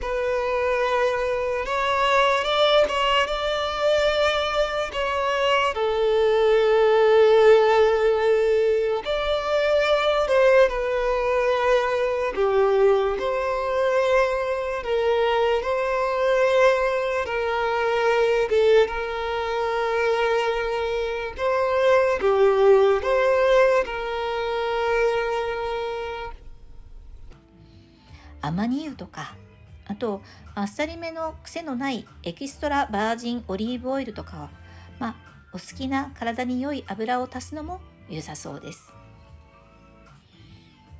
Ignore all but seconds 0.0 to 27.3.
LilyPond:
\new Staff \with { instrumentName = "violin" } { \time 4/4 \tempo 4 = 73 b'2 cis''4 d''8 cis''8 | d''2 cis''4 a'4~ | a'2. d''4~ | d''8 c''8 b'2 g'4 |
c''2 ais'4 c''4~ | c''4 ais'4. a'8 ais'4~ | ais'2 c''4 g'4 | c''4 ais'2. | }